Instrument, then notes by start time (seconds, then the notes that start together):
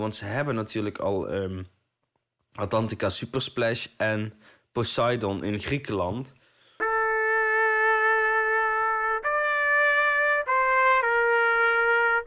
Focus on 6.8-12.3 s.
trumpet
6.80 A4
9.23 D5
10.47 C5
11.02 A#4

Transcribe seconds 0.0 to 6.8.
Want ze hebben natuurlijk al ehm, Atlantica Supersplash en Poseidon in Griekenland.